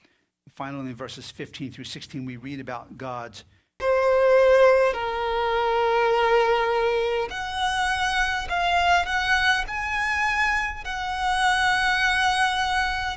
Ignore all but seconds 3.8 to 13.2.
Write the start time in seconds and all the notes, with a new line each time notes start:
3.80 C5
4.93 A#4
7.30 F#5
8.49 F5
9.06 F#5
9.67 G#5
10.84 F#5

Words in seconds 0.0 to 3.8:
Finally, in verses 15 through 16, we read about God's